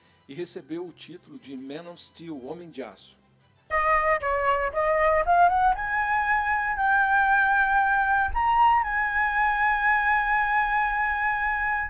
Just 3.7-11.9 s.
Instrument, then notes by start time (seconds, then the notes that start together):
flute
3.70 D#5
4.20 C#5
4.73 D#5
5.25 F5
5.48 F#5
5.74 G#5
6.77 G5
8.34 A#5
8.83 G#5